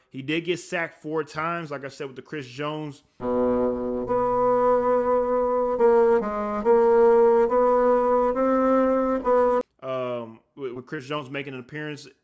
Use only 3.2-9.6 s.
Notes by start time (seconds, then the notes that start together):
3.20 B2
4.06 B3
5.78 A#3
6.20 G#3
6.63 A#3
7.48 B3
8.34 C4
9.23 B3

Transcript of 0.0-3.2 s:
He did get sacked four times, like I said, with the Chris Jones,